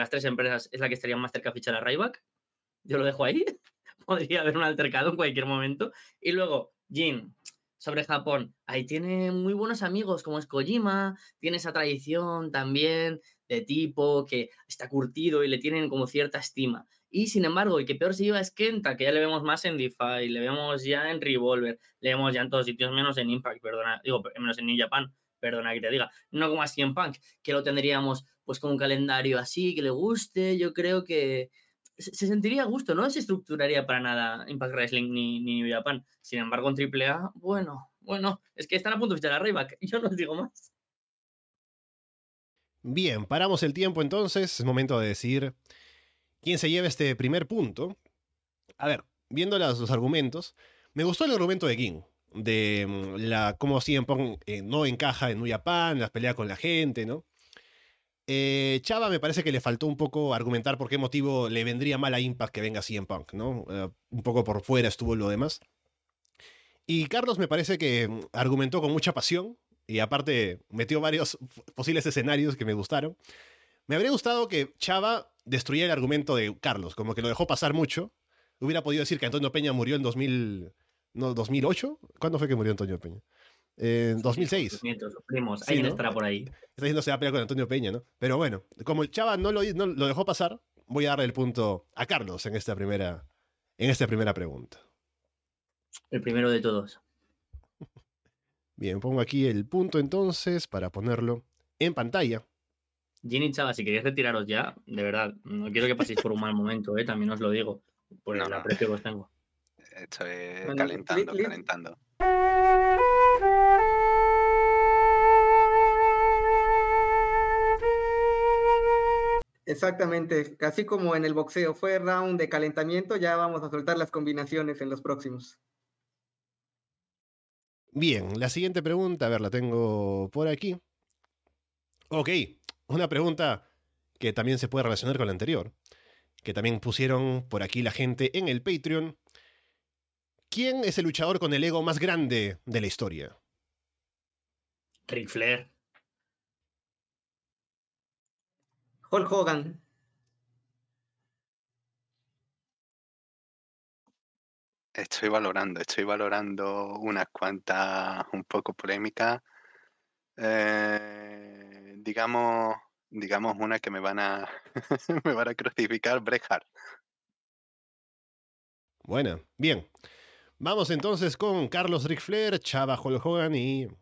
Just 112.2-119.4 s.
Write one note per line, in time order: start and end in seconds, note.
112.20 112.97 F#4
112.97 113.37 B4
113.40 113.77 G4
113.77 117.77 A4
117.81 119.41 A#4